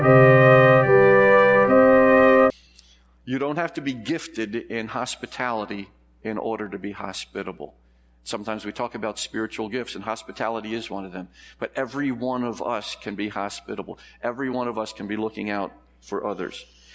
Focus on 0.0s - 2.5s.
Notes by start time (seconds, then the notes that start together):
0.00 C3 G4 C5 D#5
0.82 G3 B4 D5
1.67 C4 C5 D#5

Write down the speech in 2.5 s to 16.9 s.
You don't have to be gifted in hospitality in order to be hospitable. Sometimes we talk about spiritual gifts, and hospitality is one of them. But every one of us can be hospitable. Every one of us can be looking out for others.